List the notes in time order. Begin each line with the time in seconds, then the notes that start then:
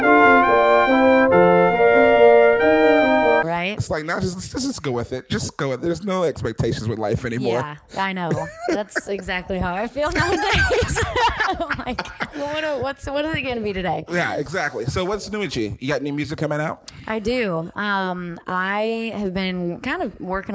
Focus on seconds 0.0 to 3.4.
0.00 D4 F4 A4 F5
0.24 C4
0.42 A#3 D5 G5
0.86 C4 E4 C5
1.30 F3 A4 F5
1.70 A#3 A#4
1.77 D5
1.93 C4
2.14 A#3
2.59 D#4 D#5 G5
2.81 D4
3.01 C4 D#4
3.22 A#3 D5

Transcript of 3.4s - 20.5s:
right? It's like, now just, let's just go with it. Just go with it. There's no expectations with life anymore. Yeah, I know. That's exactly how I feel nowadays. Like, well, what, are- what's what is it going to be today? Yeah, exactly. So what's new with you? You got new music coming out? I do. Um, I have been kind of working